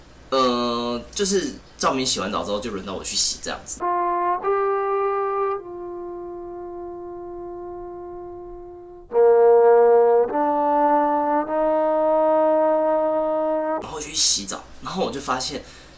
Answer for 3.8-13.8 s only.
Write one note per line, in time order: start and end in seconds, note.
3.80 4.39 F4
4.43 5.58 G4
5.58 9.10 F4
9.10 10.28 A#3
10.29 11.46 D4
11.46 13.82 D#4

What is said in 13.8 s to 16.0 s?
然后我去洗澡，然后我就发现